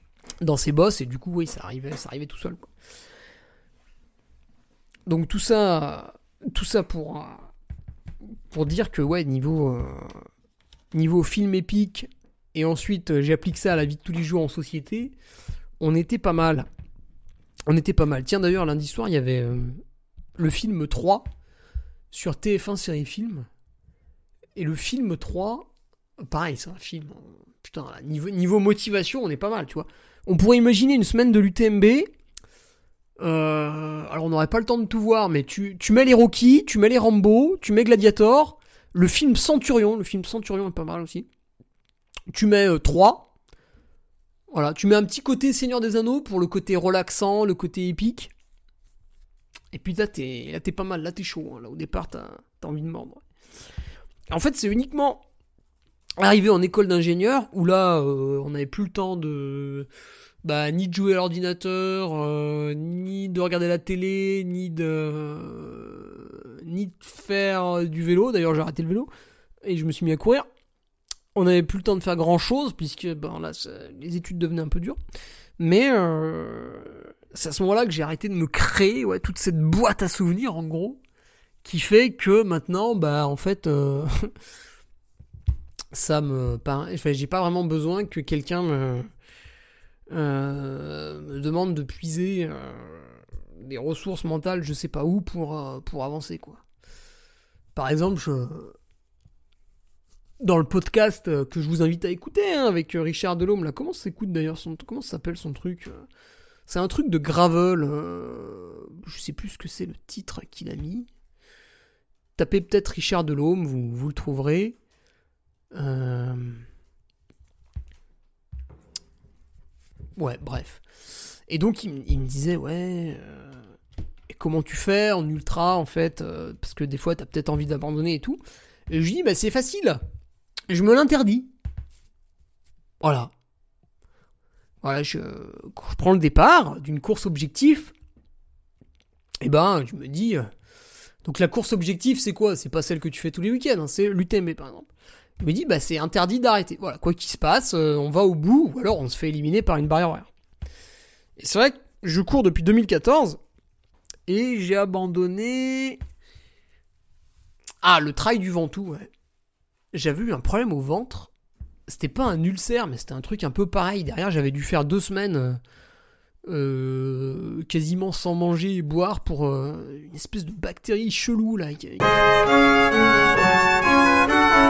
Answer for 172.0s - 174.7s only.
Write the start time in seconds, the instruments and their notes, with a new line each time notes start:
172.00 double bass G#3, trombone G#4, trumpet C5, violin D#5
172.45 double bass C#4, trumpet C#5, violin F5
172.91 double bass A3, trombone C#4, violin F#5
173.11 double bass G#3
173.36 double bass F#3, trombone F#4, violin A5
173.81 double bass C#4, trombone F4, violin G#5
174.04 trumpet B4
174.27 double bass D4, trombone F#4, trumpet A4, violin F#5
174.51 double bass C#4, trombone E4